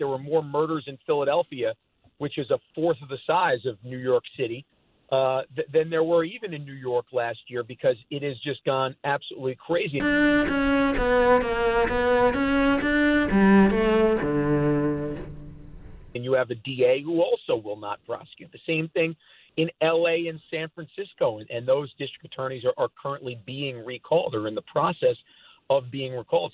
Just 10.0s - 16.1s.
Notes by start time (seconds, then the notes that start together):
10.00 D4
10.48 C#4
10.97 B3
11.41 A#3
11.88 B3
12.33 C#4
12.81 D4
13.30 G3
13.70 A3
14.22 D3